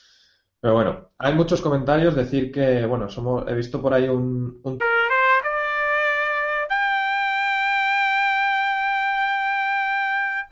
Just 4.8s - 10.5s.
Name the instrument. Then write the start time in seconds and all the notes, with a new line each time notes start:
trumpet
4.80 A#4
5.09 C5
5.43 D5
6.69 G5